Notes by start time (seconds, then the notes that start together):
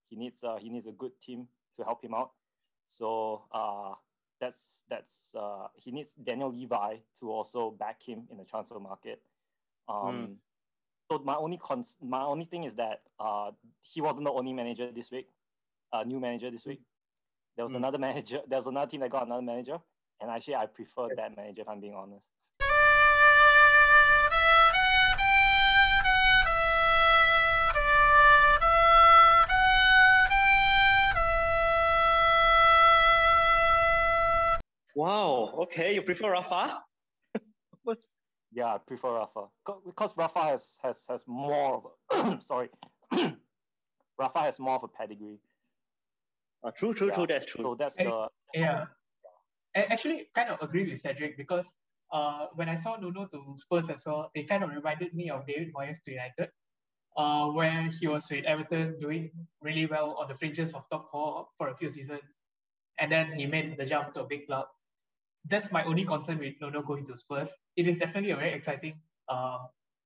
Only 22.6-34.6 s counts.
22.60 D5
24.30 E5
24.72 F#5
25.18 G5
26.03 F#5
26.45 E5
27.74 D5
28.60 E5
29.48 F#5
30.29 G5
31.14 E5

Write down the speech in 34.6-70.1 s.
Wow. Okay, you prefer Rafa? yeah, I prefer Rafa because Rafa has has has more. Of a, sorry, Rafa has more of a pedigree. Uh, true, true, yeah. true. That's true. So that's the yeah. I actually kind of agree with Cedric because uh, when I saw Nuno to Spurs as well, it kind of reminded me of David Moyes to United, uh, where he was with Everton doing really well on the fringes of top four for a few seasons. And then he made the jump to a big club. That's my only concern with Nuno going to Spurs. It is definitely a very exciting uh,